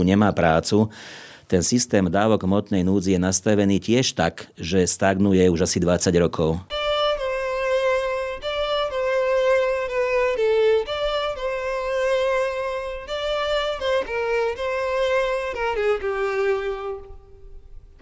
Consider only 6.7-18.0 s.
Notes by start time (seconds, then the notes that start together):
6.70 D5
7.17 C5
8.42 D5
8.90 C5
9.88 B4
10.36 A4
10.86 D5
11.35 C5
13.07 D5
13.79 C5
14.06 A#4
14.56 C5
15.53 A#4
15.75 G#4
16.01 G4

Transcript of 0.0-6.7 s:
nemá prácu, ten systém dávok hmotnej núdzi je nastavený tiež tak, že stagnuje už asi 20 rokov.